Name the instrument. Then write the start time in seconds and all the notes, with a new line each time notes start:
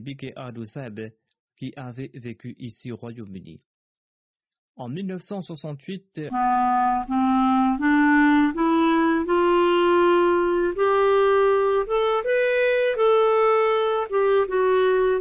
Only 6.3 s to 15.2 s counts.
clarinet
6.30 B3
7.07 C4
7.78 D4
8.53 E4
9.25 F4
10.75 G4
11.86 A4
12.24 B4
12.96 A4
14.09 G4
14.48 F#4